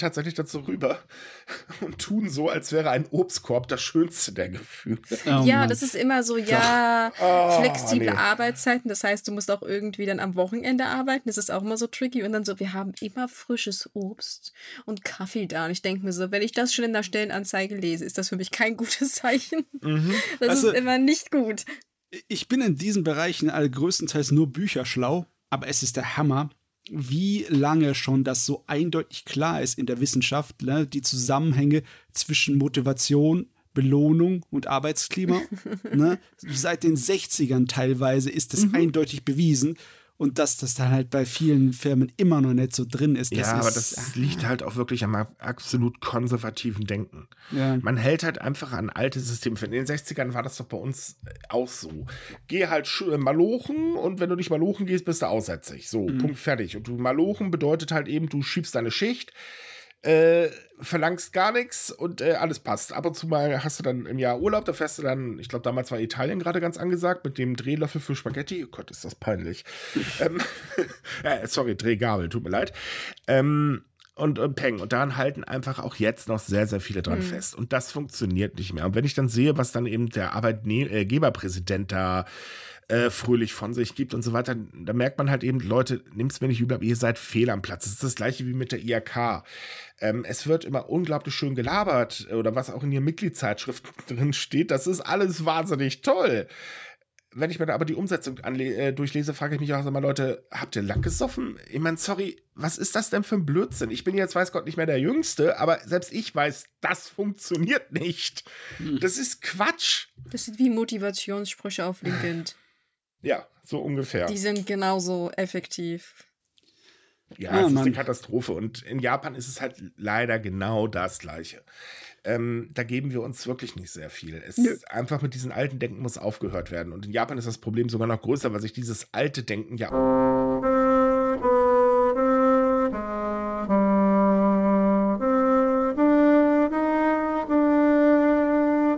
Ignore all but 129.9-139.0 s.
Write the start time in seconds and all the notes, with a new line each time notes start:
129.90 C3
130.61 C4
131.41 B3
132.14 C4
132.91 G#3
133.67 G3
135.18 C4
135.96 D4
136.70 D#4
137.47 D4